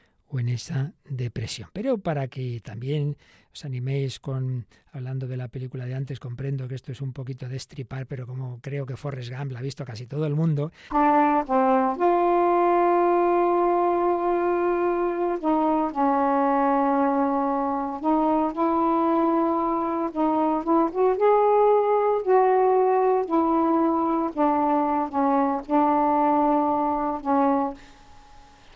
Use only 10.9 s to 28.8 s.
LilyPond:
\new Staff \with { instrumentName = "saxophone" } { \time 4/4 \tempo 4 = 114 d'4 c'4 f'2~ | f'1~ | f'8 dis'4 cis'2~ cis'8~ | cis'4. dis'4 e'4.~ |
e'4. dis'4 e'8 fis'8 gis'8~ | gis'4. fis'2 e'8~ | e'4. d'4. cis'4 | d'2. cis'4 | }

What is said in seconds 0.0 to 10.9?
o en esa depresión. Pero para que también os animéis con, hablando de la película de antes, comprendo que esto es un poquito de estripar, pero como creo que Forrest Gump la ha visto casi todo el mundo,